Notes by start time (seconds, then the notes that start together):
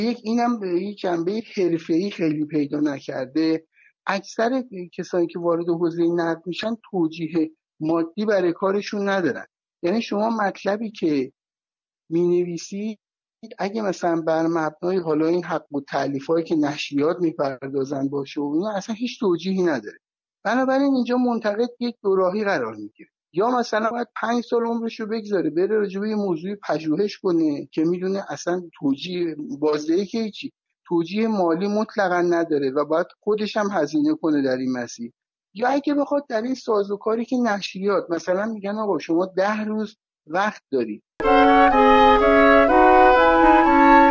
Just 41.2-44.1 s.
41.20 C#4 A4 C5 F#5
41.46 C#5
41.70 C4 G#4 D#5 G#5
42.19 C#4 C#5 E5
42.67 D#4 F#4 B4 F#5
43.14 E4 G#5
43.41 D#4
43.64 C#4 C#5 A5